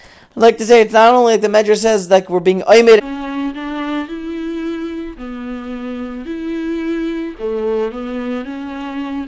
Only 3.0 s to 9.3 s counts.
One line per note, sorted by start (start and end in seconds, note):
3.00 3.54 C#4
3.54 4.08 D4
4.08 5.17 E4
5.17 6.25 B3
6.25 7.34 E4
7.39 7.91 A3
7.91 8.44 B3
8.44 9.26 C#4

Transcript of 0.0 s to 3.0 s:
I'd like to say it's not only like the Medrash says like we're being oimed